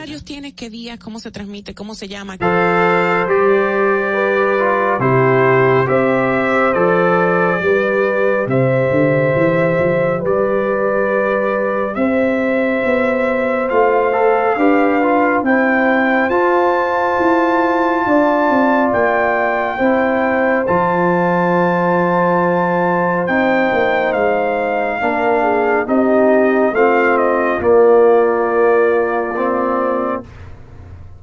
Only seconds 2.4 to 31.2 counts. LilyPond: <<
  \new Staff \with { instrumentName = "trumpet" } { \time 4/4 \tempo 4 = 69 f''4 d''2 c''4 | e''4 d''2 e''4~ | e''4 d''2 e''4~ | e''4 f''2 g''4 |
a''2. g''4~ | g''4 a''2. | g''4 f''2 dis''4 | f''8 dis''8 d''2. | }
  \new Staff \with { instrumentName = "horn" } { \time 4/4 c''2 b'4 g'4 | c''2 b'4 c''4~ | c''4 b'2 c''4~ | c''2 b'4 c''4~ |
c''2 d''2 | c''1~ | c''2 ais'8 gis'8 g'4 | f'1 | }
  \new Staff \with { instrumentName = "trombone" } { \time 4/4 a'4 g'4. f'8 e'4 | g'4 a'4 g'2~ | g'1~ | g'4 f'8 a'8 g'8 f'8 e'4 |
f'1 | e'4 f'2. | dis'2 d'4 dis'4 | c'4 ais2 c'4 | }
  \new Staff \with { instrumentName = "tuba" } { \time 4/4 f4 g2 c4 | c'4 f4 g4 c8 d8 | e8 f8 g2 c'4 | b4 a4 d'4 c'4 |
f'4 e'4 d'8 c'8 ais4 | c'4 f2. | c'8 ais8 gis4 ais4 c'4 | a4 ais2. | }
>>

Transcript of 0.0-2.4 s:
horarios tienes? ¿Qué días? ¿Cómo se transmite? ¿Cómo se llama?